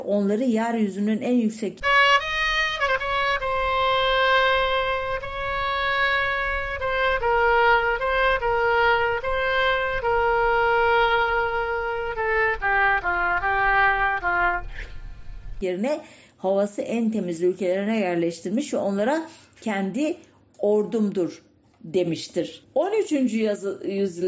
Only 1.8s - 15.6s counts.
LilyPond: \new Staff \with { instrumentName = "oboe" } { \time 4/4 \tempo 4 = 150 cis''4 dis''4. cis''16 c''16 cis''4 | c''1~ | c''8 cis''2.~ cis''8~ | cis''8 c''4 ais'2 c''8~ |
c''8 ais'2 c''4.~ | c''8 ais'2.~ ais'8~ | ais'2 a'4 g'4 | f'4 g'2 f'4 | }